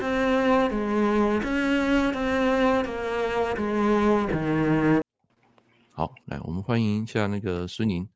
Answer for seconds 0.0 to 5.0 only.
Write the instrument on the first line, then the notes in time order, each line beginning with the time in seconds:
cello
0.00 C4
0.70 G#3
1.43 C#4
2.13 C4
2.84 A#3
3.56 G#3
4.32 D#3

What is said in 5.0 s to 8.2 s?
好，来，我们欢迎一下那个孙宁。